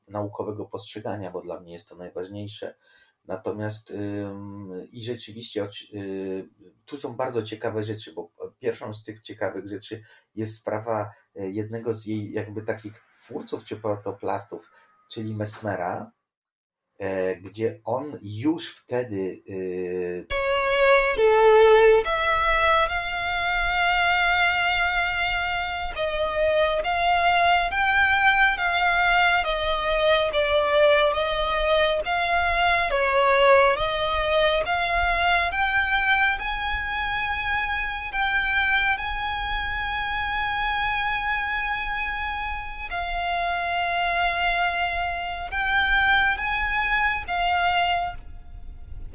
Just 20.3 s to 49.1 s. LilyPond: \new Staff \with { instrumentName = "violin" } { \time 4/4 \tempo 4 = 69 cis''4 a'4 e''4 f''4~ | f''2~ f''8 dis''4 f''8~ | f''8 g''4 f''4 dis''4 d''8~ | d''8 dis''4 f''4 cis''4 dis''8~ |
dis''8 f''4 g''4 gis''4.~ | gis''8 g''4 gis''2~ gis''8~ | gis''2 f''2~ | f''4 g''4 gis''4 f''4 | }